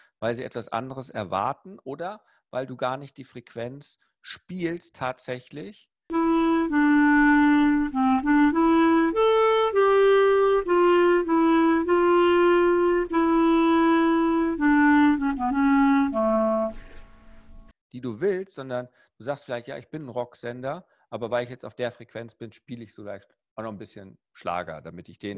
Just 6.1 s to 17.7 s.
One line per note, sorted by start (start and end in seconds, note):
6.10 6.69 E4
6.69 7.90 D4
7.90 8.21 C4
8.22 8.52 D4
8.52 9.12 E4
9.12 9.72 A4
9.72 10.63 G4
10.65 11.24 F4
11.24 11.85 E4
11.85 13.06 F4
13.10 14.57 E4
14.57 15.17 D4
15.17 15.32 C#4
15.36 15.50 B3
15.50 16.10 C#4
16.10 16.71 A3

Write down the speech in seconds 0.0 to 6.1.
weil sie etwas anderes erwarten oder weil du gar nicht die Frequenz spielst tatsächlich,